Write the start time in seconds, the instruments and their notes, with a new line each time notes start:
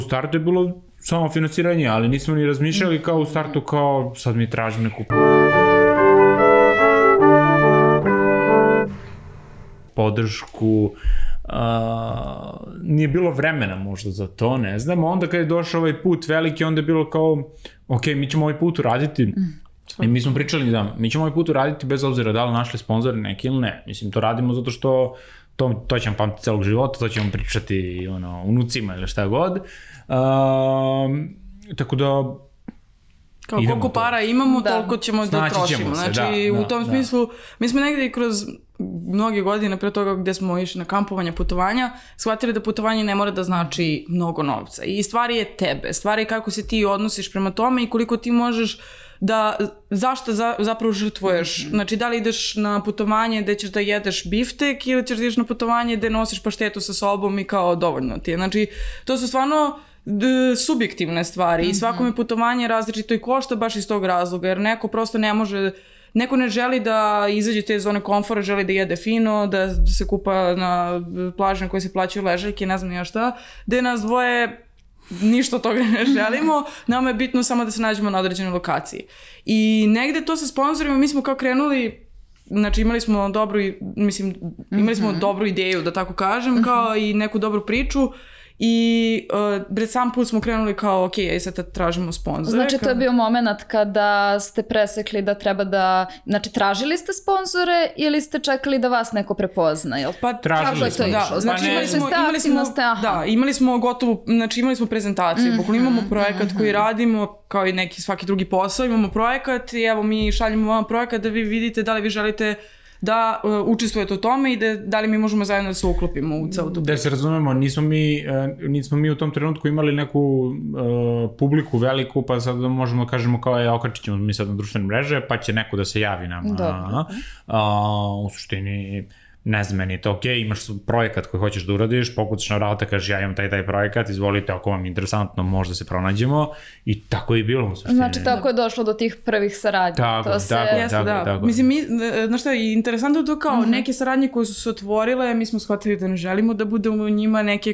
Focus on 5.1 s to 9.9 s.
5.10 tuba D3, trombone A3, horn F#4, trumpet D5
5.51 tuba F#3, trombone D4, horn A4
5.96 tuba G3, horn G4, trumpet C5
6.17 trumpet B4
6.36 tuba G#3, horn B4, trumpet E5
6.77 tuba A3, trombone C#4, horn A4
7.00 horn G4
7.17 tuba D3, trombone D4, trumpet D5
7.44 horn E4
7.60 trombone A3, horn F#4
8.03 tuba G3, trombone G3, horn D4, trumpet B4
8.45 trombone A3